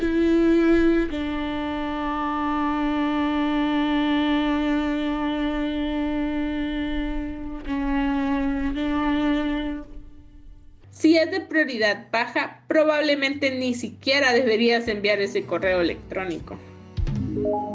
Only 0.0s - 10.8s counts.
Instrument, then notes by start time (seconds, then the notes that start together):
viola
0.00 E4
1.10 D4
7.66 C#4
8.74 D4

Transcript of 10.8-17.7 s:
Si es de prioridad baja, probablemente ni siquiera deberías enviar ese correo electrónico.